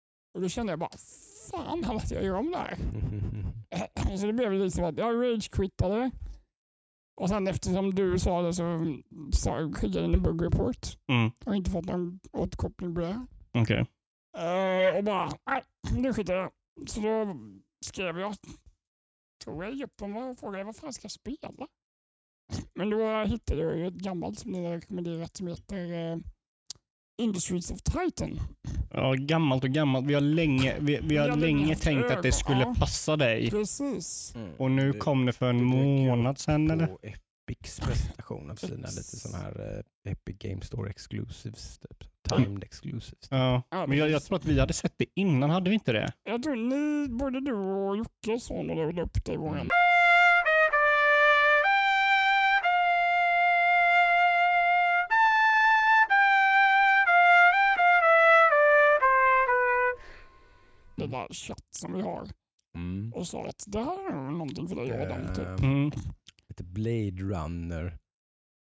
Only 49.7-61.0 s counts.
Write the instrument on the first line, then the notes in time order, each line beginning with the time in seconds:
trumpet
49.70 F5
50.44 D#5
50.72 D5
51.63 G5
52.63 F5
55.09 A5
56.09 G5
57.06 F5
57.52 G5
57.76 F5
58.01 E5
58.50 D5
59.01 C5
59.47 B4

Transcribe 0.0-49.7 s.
Och då kände jag bara, fan att jag gör om det här. Så det blev lite som att jag rage-quittade. Och sen eftersom du sa det så sa- skickade jag in en bug report. Mm. och inte fått någon återkoppling på det. Okej. Eh, och bara, nej, nu skiter jag Så då skrev jag, tror jag, i gruppen och frågade vad fan ska jag spela? Men då hittade jag ju ett gammalt som ni har rekommenderat som heter eh, Industries of Titan. Ja, gammalt och gammalt. Vi har länge, vi, vi har länge tänkt att det skulle ja. passa dig. Precis. Mm. Och nu Det- kom det för en det månad sedan eller? Epics presentation av sina lite sådana här eh, Epic Game Store exclusives. Typ. Timed exclusives. Ja. Ja, Men jag, jag tror att vi hade sett det innan, hade vi inte det? Jag tror ni, både du och Jocke sa när du upp det i vår Mm.